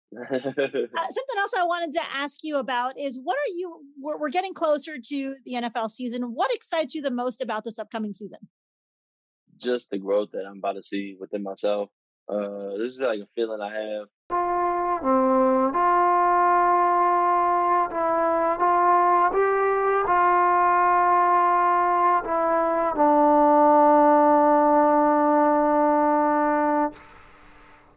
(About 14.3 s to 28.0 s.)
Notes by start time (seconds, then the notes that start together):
14.30 F4
15.02 C4
15.73 F4
17.90 E4
18.59 F4
19.32 G4
20.06 F4
22.24 E4
22.95 D4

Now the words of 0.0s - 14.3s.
uh, something else I wanted to ask you about is what are you, we're, we're getting closer to the NFL season. What excites you the most about this upcoming season? Just the growth that I'm about to see within myself. Uh, this is like a feeling I have.